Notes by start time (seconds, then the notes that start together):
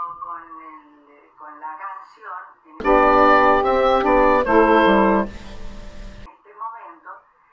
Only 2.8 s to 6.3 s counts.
2.80 B3 D4 G4 D5
3.62 C4 E5
4.00 B3 D4 D5
4.44 A3 E4 A4 C5
4.85 G3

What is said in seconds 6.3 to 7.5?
este momento,